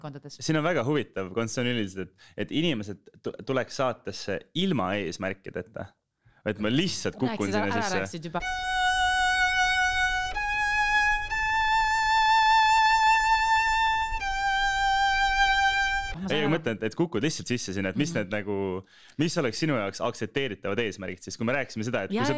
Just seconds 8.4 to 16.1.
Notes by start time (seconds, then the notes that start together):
8.40 F#5
10.34 G#5
11.29 A5
14.19 G5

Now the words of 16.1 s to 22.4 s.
ei, ma mõtlen, et, kukud lihtsalt sisse sinna, et mis Mhm. need nagu, mis oleks sinu jaoks aktsepteeritavad eesmärgid, siis kui me rääkisime seda, et Ja, kui sa